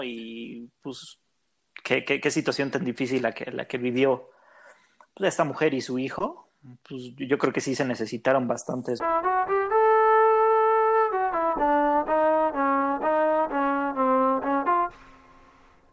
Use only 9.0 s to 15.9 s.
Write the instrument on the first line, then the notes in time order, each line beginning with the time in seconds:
trombone
9.00 E4
9.23 F#4
9.47 G4
9.70 A4
11.12 F#4
11.32 E4
11.58 D4
12.07 D#4
12.53 C#4
13.02 D#4
13.50 C#4
13.94 C4
14.42 C#4
14.66 F4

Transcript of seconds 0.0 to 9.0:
Y pues, qué, qué, qué situación tan difícil la que, la que vivió pues, esta mujer y su hijo pues yo creo que sí se necesitaron bastantes